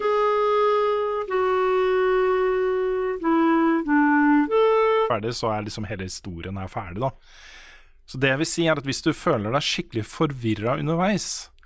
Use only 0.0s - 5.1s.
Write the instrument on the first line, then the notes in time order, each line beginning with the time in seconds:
clarinet
0.00 G#4
1.27 F#4
3.20 E4
3.83 D4
4.47 A4